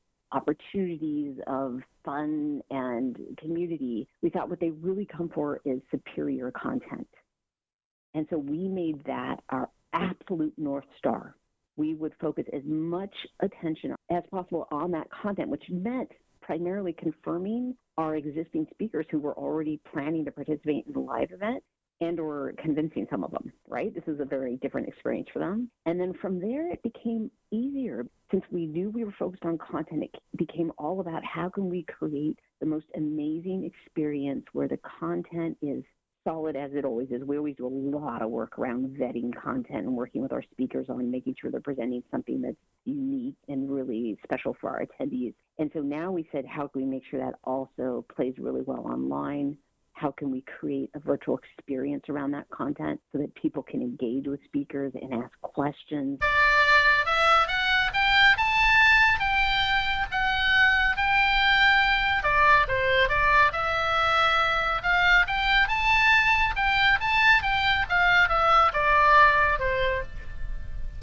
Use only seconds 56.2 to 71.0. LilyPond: \new Staff \with { instrumentName = "oboe" } { \time 4/4 \tempo 4 = 139 d''2 e''4 fis''4 | g''4 a''2 g''4~ | g''4 fis''2 g''4~ | g''2 d''4 c''4 |
d''4 e''2. | f''4 g''4 a''2 | g''4 a''4 g''4 f''4 | e''4 d''2 c''4 | }